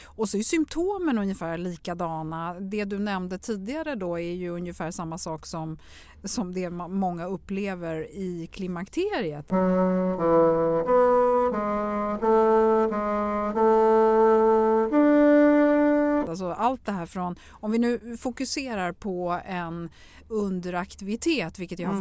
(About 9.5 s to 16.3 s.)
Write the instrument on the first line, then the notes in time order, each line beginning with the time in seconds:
bassoon
9.50 F#3
10.17 E3
10.85 B3
11.50 G#3
12.21 A3
12.90 G#3
13.54 A3
14.90 D4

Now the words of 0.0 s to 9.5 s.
Och så är symptomen ungefär likadana. Det du nämnde tidigare då är ju ungefär samma sak som, som det många upplever i klimakteriet.